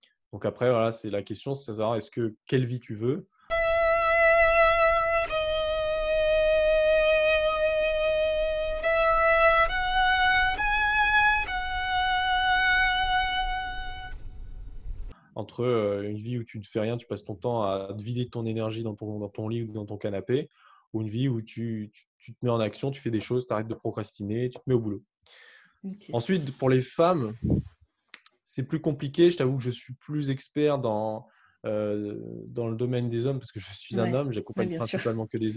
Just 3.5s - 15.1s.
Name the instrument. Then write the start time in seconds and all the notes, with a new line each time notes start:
violin
3.50 E5
5.29 D#5
8.82 E5
9.68 F#5
10.57 G#5
11.47 F#5